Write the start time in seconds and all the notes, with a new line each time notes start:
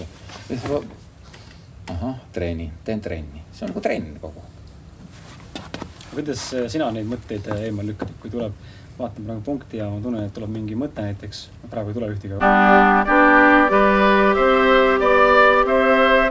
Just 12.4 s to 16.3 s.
12.40 G3 B3 D4 G4
13.04 B3 D4 G4 D5
13.68 G3 G4 B4
14.34 C4 C5 E5
15.00 B3 D5
15.65 C4 C5 E5